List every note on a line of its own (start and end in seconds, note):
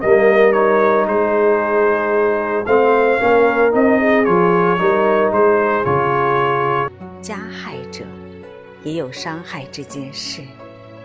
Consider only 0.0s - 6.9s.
0.00 1.06 G3
0.00 0.52 A#3
0.00 1.09 A#4
0.00 0.52 D#5
0.52 2.65 D#4
0.52 1.05 C#5
1.06 2.65 G#3
1.06 2.66 G#4
1.06 2.66 C5
2.66 3.19 A3
2.66 3.19 C4
2.66 3.19 C5
2.66 3.72 F5
3.19 3.74 A#3
3.19 3.71 C#4
3.19 3.99 A#4
3.71 4.27 C4
3.71 4.24 D#4
3.71 4.25 D#5
3.99 4.78 G#4
4.24 4.79 F3
4.24 4.77 F4
4.24 5.31 C#5
4.78 5.31 G3
4.78 5.84 D#4
4.78 5.34 A#4
5.31 5.84 G#3
5.31 6.88 G#4
5.31 5.85 C5
5.84 6.88 C#3
5.84 6.88 F4
5.84 6.88 C#5